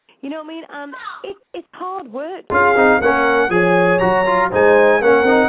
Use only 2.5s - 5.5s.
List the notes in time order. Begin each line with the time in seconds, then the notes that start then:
2.50 C#4 F4 G#4 F5
2.75 C4 D#4
2.99 A#3 C#4 A#4 F#5
3.49 F3 G#4 C#5 G#5
3.99 F#3 F#4 A#5
4.26 F4
4.49 G#3 D#4 C5 G#5
5.01 A#3 C#4 A#4 F#5
5.22 C4 D#4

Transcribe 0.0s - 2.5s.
You know what I mean? And it it's hard work.